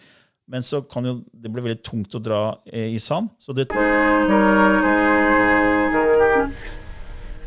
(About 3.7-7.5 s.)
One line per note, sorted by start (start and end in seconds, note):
3.70 4.26 G#3
3.70 6.32 D#4
3.70 4.25 G#4
3.70 4.28 C5
4.26 4.81 G3
4.26 4.82 A#4
4.26 4.82 C#5
4.82 5.36 G#3
4.82 6.18 G#4
4.82 5.91 C5
5.36 5.90 G#2
5.91 6.46 D#3
5.91 6.46 A#4
6.18 6.45 G4
6.33 6.47 C#4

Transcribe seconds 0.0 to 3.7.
men så kan jo det ble veldig tungt å dra eh, i sand, så det